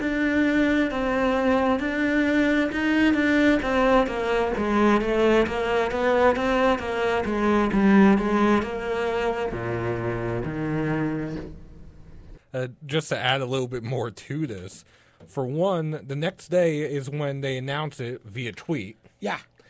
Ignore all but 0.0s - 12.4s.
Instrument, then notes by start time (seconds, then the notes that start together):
cello
0.00 D4
0.90 C4
1.79 D4
2.71 D#4
3.14 D4
3.62 C4
4.06 A#3
4.57 G#3
5.01 A3
5.47 A#3
5.90 B3
6.36 C4
6.79 A#3
7.25 G#3
7.72 G3
8.17 G#3
8.62 A#3
9.52 A#2
10.45 D#3